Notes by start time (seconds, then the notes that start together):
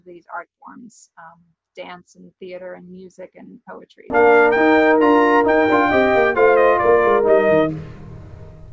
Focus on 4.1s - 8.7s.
4.10 A#3 D4 A#4 F5
4.51 D#4 G5
5.00 D4 F4 A#5
5.44 D#4 G5
5.69 D4 F4
5.88 C4 G4 D#5
6.14 A#3
6.35 A3 F4 C5 F5
6.56 D#5
6.78 A#3 A#4 D5
7.04 G#3
7.23 G3 D#4 D#5
7.48 D#3